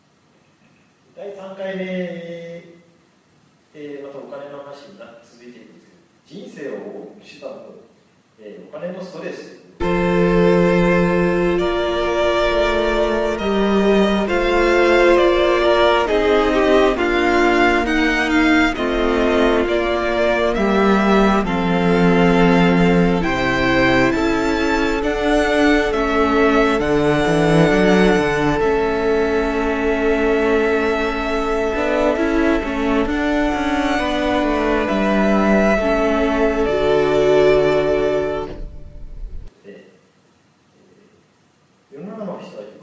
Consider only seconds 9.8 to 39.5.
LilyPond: <<
  \new Staff \with { instrumentName = "violin" } { \time 4/4 \tempo 4 = 67 c''2 d''2 | dis''4 f''4 d''4 dis''4 | f''4 fis''8 f''8 dis''4 d''4 | e''4 f''2 g''4 |
a''4 fis''4 e''4 fis''4~ | fis''4 e''2.~ | e''2 fis''2 | e''2 d''2 | }
  \new Staff \with { instrumentName = "violin" } { \time 4/4 a'2 ais'2~ | ais'4 c''4. ais'8 gis'8 g'8 | f'4 dis'4 f'2 | g'4 a'2 c''4 |
a'1~ | a'1~ | a'2. b'4~ | b'4 a'2. | }
  \new Staff \with { instrumentName = "viola" } { \time 4/4 f'1 | g'4 f'2 dis'4 | ais2 c'4 ais4~ | ais4 c'2 e'4~ |
e'4 d'4 cis'4 d'4~ | d'4 cis'2.~ | cis'8 d'8 e'8 cis'8 d'2~ | d'4 cis'4 fis'2 | }
  \new Staff \with { instrumentName = "cello" } { \time 4/4 f2 ais4 a4 | g4 a4 ais4 c'4 | d'4 dis'4 a4 ais4 | g4 f2 c4 |
cis'4 d'4 a4 d8 e8 | fis8 d8 a2.~ | a8 b8 cis'8 a8 d'8 cis'8 b8 a8 | g4 a4 d2 | }
>>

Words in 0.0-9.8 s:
第3回目、えーまたお金の話にな続いていくんです けど人生を追う手段の、えーお金のストレス